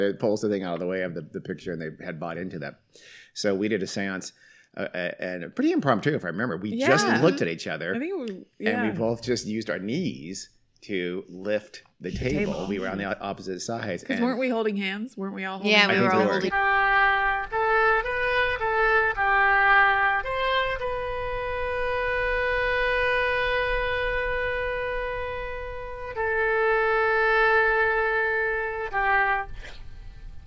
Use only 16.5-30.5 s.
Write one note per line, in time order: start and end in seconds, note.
16.50 17.46 G4
17.51 18.04 A4
18.04 18.59 B4
18.59 19.14 A4
19.16 20.24 G4
20.24 20.79 C5
20.79 26.15 B4
26.15 28.91 A4
28.91 29.46 G4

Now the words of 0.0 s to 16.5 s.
it pulls the thing out of the way of the, the picture, and they had bought into that. So we did a seance, uh, uh, and pretty impromptu, if I remember. We just looked at each other, I think we, yeah. and we both just used our knees to lift the table. table. We were on the opposite sides. Because weren't we holding hands? Weren't we all holding Yeah, I we hands? were think all holding